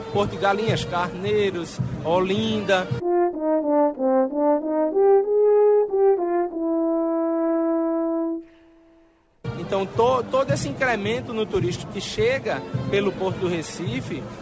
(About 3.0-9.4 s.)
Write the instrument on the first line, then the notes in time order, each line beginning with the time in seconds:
horn
3.00 F4
3.33 D#4
3.62 D4
3.97 C4
4.30 D4
4.60 D#4
4.91 G4
5.23 G#4
5.89 G4
6.17 F4
6.51 E4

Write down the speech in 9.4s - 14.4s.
Então, to, todo esse incremento no turismo que chega pelo Porto do Recife,